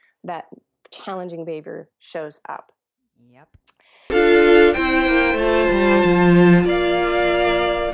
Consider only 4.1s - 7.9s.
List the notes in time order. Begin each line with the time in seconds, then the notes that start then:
4.10 D4 F4 A4 F5
4.73 C4 E4 C5 G5
5.06 A#3
5.34 A3 F4 A5
5.71 G3
6.04 F3
6.64 A#3 D5 F5